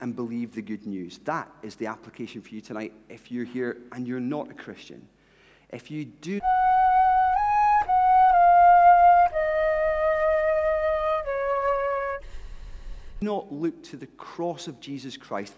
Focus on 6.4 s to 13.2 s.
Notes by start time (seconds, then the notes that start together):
6.40 F#5
7.35 G#5
7.86 F#5
8.32 F5
9.31 D#5
11.24 C#5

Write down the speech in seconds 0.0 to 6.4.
and believe the good news. That is the application for you tonight if you're here and you're not a Christian. If you do